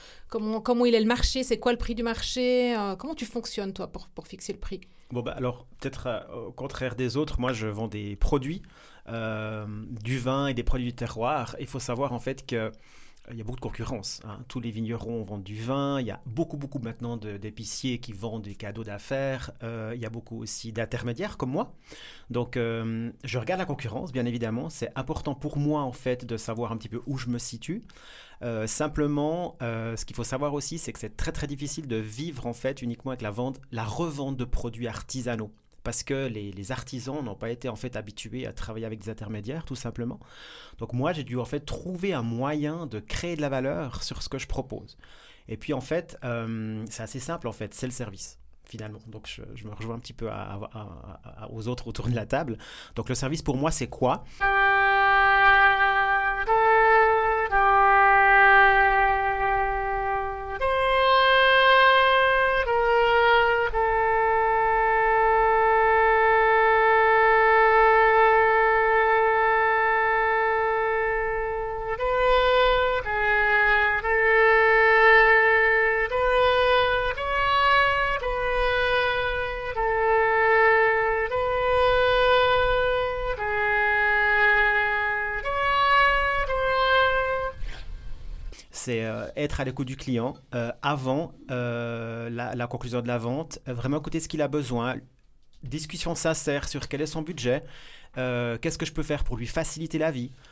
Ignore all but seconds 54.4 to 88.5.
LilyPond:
\new Staff \with { instrumentName = "oboe" } { \time 4/4 \tempo 4 = 58 g'2 a'4 g'4~ | g'2 c''2 | ais'4 a'2.~ | a'1~ |
a'4 b'4 gis'4 a'4~ | a'4 b'4 cis''4 b'4~ | b'8 a'4. b'2 | gis'2 cis''4 c''4 | }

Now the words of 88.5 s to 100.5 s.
C'est euh, être à l'écoute du client euh, avant la, la, conclusion de la vente, vraiment écouter ce qu'il a besoin, discussion sincère sur quel est son budget, euh, qu'est-ce que je peux faire pour lui faciliter la vie.